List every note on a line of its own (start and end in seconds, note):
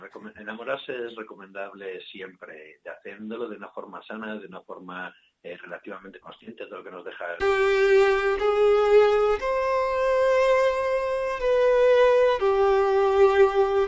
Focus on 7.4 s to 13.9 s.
7.40 8.37 G4
8.39 9.39 G#4
9.40 11.40 C5
11.40 12.40 B4
12.40 13.87 G4